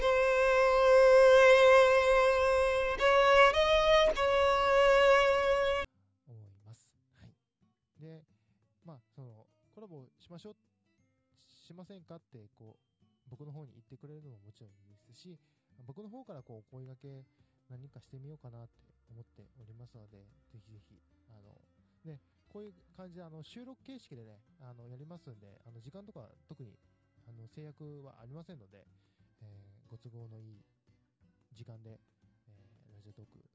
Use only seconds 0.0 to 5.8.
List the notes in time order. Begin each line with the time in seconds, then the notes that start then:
0.00 C5
2.99 C#5
3.53 D#5
4.15 C#5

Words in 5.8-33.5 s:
思います。はい。で、まあ、その、コラボしましょう、しませんかって、こう、僕の方に言ってくれるのももちろんいいですし、僕の方からこう、声掛け何かしてみようかなって思っておりますので、ぜひぜひ、あの、ね、こういう感じで、あの、収録形式でね、あの、やりますんで、あの、時間とか特に、あの、制約はありませんので、えーご都合のいい時間で、えーラジオトーク、